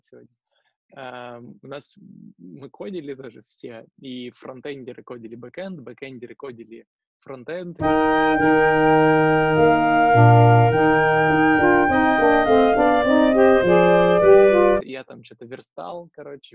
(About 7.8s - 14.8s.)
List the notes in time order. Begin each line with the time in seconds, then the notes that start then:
7.80 D#4 A#4 D#5 G5
8.37 D#3 D#4 A#4
9.55 A#3 F5
10.11 A#2 D4
10.70 D#3 D#4 G5
11.29 D#4
11.58 D4 F4
11.88 C4 D#4 D#5
12.18 A#3 D4
12.45 A3 C4 F5
12.73 B3 D4 D5
13.04 C4 D#4 D#5
13.33 G4 C5
13.62 F3 G#4 D5
14.20 G3 G4 B4
14.49 F4